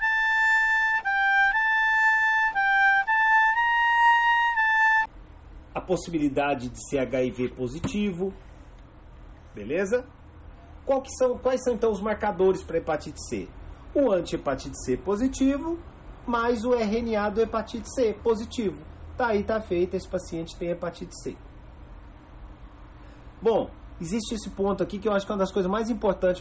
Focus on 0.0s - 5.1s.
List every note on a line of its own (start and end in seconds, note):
0.00 1.01 A5
1.04 1.52 G5
1.52 2.53 A5
2.53 3.04 G5
3.06 3.54 A5
3.54 4.55 A#5
4.55 5.05 A5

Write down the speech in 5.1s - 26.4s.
a possibilidade de ser HIV positivo, beleza? Que são, quais são então os marcadores para hepatite C? O anti-hepatite C positivo mais o RNA do hepatite C positivo. Tá aí, tá feito, esse paciente tem hepatite C. Bom, existe esse ponto aqui que eu acho que é uma das coisas mais importantes